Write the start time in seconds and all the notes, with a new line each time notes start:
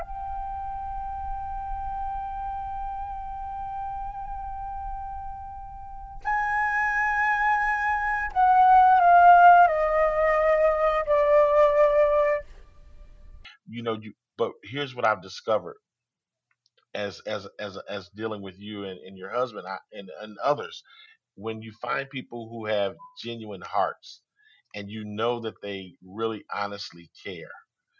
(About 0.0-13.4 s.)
0.00 G5
6.24 G#5
8.32 F#5
9.00 F5
9.67 D#5
11.05 D5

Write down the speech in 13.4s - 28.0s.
you know you but here's what i've discovered as as as as dealing with you and, and your husband and and others when you find people who have genuine hearts and you know that they really honestly care